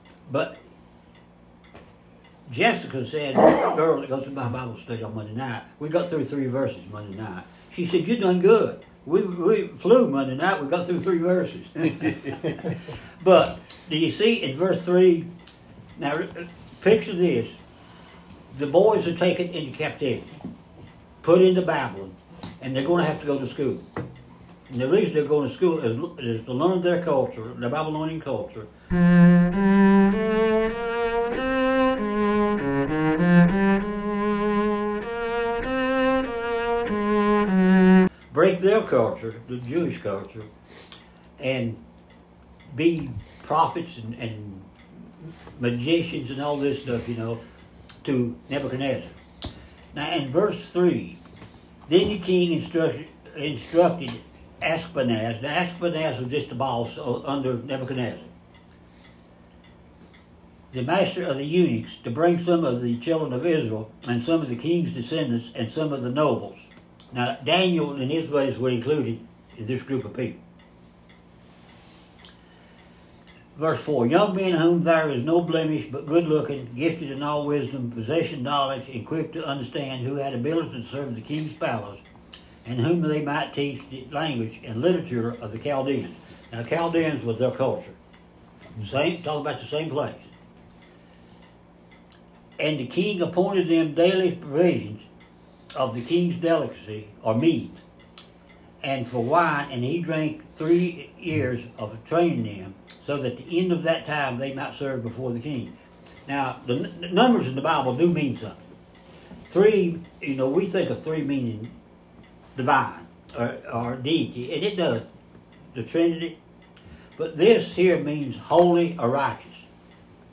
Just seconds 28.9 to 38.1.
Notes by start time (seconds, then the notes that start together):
28.91 F3
29.52 G3
30.12 A3
30.70 A#3
31.36 C4
31.97 G#3
32.60 C#3
32.88 D#3
33.18 F3
33.50 G3
33.81 G#3
35.02 A#3
35.63 C4
36.24 A#3
36.88 G#3
37.47 F#3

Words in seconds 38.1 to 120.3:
break their culture, the Jewish culture, and be prophets and, and magicians and all this stuff, you know, to Nebuchadnezzar. Now, in verse 3, then the king instructed, instructed Ashpenaz. Now, Ashpenaz was just the boss under Nebuchadnezzar. The master of the eunuchs to bring some of the children of Israel and some of the king's descendants and some of the nobles. Now, Daniel and his buddies were included in this group of people. Verse 4 Young men whom there is no blemish, but good looking, gifted in all wisdom, possessing knowledge, and quick to understand, who had ability to serve the king's palace, and whom they might teach the language and literature of the Chaldeans. Now, Chaldeans was their culture. Same, talking about the same place. And the king appointed them daily provisions of the king's delicacy, or meat, and for wine, and he drank three years of training them, so that at the end of that time they might serve before the king. Now, the, n- numbers in the Bible do mean something. Three, you know, we think of three meaning divine or, or deity, and it does, the Trinity. But this here means holy or righteous.